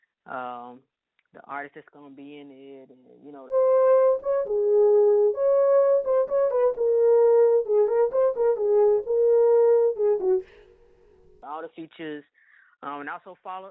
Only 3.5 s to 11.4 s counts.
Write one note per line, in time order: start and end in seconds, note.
3.50 4.19 C5
4.22 4.45 C#5
4.46 5.34 G#4
5.34 6.03 C#5
6.04 6.27 C5
6.28 6.50 C#5
6.50 6.73 B4
6.77 7.65 A#4
7.65 7.87 G#4
7.87 8.10 A#4
8.11 8.34 C5
8.36 8.56 A#4
8.56 9.02 G#4
9.06 9.96 A#4
9.96 10.19 G#4
10.20 10.43 F#4